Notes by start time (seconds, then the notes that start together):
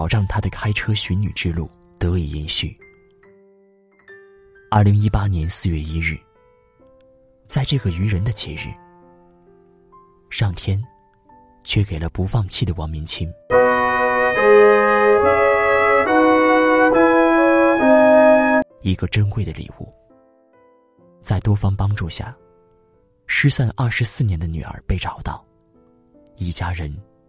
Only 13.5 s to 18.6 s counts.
13.50 B3 F#4 B4 D#5
14.34 G#3 G#4 C5
15.19 C#4 C#5 E5
16.05 D#4 F#4 B4 F#5
16.92 E4 G#5
17.35 C#5
17.79 C4 D#4 D#5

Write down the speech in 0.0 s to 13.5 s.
保障他的开车寻女之路得以延续。二零一八年四月一日，在这个愚人的节日，上天却给了不放弃的王明清